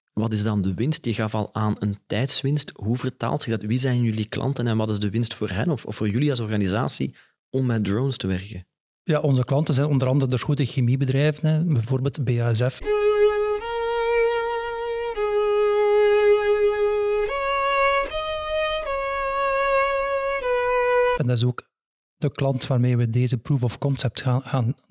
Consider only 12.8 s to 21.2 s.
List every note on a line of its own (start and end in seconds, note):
12.84 13.60 G#4
13.60 15.14 A#4
15.14 17.28 G#4
17.28 18.06 C#5
18.10 18.85 D#5
18.85 20.41 C#5
20.41 21.18 B4